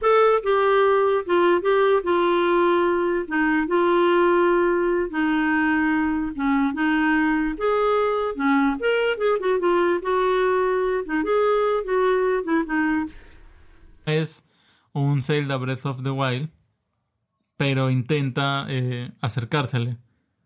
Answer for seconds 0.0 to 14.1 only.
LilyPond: \new Staff \with { instrumentName = "clarinet" } { \time 4/4 \tempo 4 = 147 a'4 g'2 f'4 | g'4 f'2. | dis'4 f'2.~ | f'8 dis'2. cis'8~ |
cis'8 dis'2 gis'4.~ | gis'8 cis'4 ais'4 gis'8 fis'8 f'8~ | f'8 fis'2~ fis'8 dis'8 gis'8~ | gis'4 fis'4. e'8 dis'4 | }